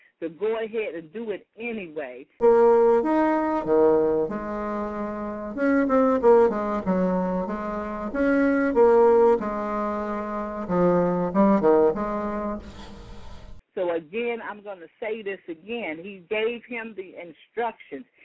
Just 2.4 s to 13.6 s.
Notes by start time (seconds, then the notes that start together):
2.40 A#3
3.02 D#4
3.64 D#3
4.28 G#3
5.55 C#4
5.88 C4
6.22 A#3
6.49 G#3
6.85 F#3
7.46 G#3
8.12 C#4
8.74 A#3
9.40 G#3
10.67 F3
11.33 G3
11.60 D#3
11.95 G#3